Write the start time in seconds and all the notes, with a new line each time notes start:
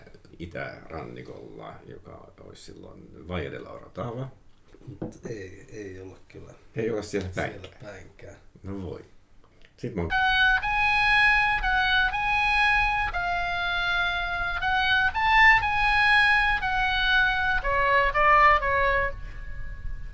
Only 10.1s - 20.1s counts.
10.10 F#5
10.62 G#5
11.62 F#5
12.11 G#5
13.13 F5
14.60 F#5
15.14 A5
15.61 G#5
16.61 F#5
17.63 C#5
18.13 D5
18.60 C#5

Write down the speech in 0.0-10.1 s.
itärannikolla, joka olisi silloin Valle de la. Mutta ei, ei olla kyllä Ei ole siellä päin. siellä päinkään. No voi. Sitten mä oon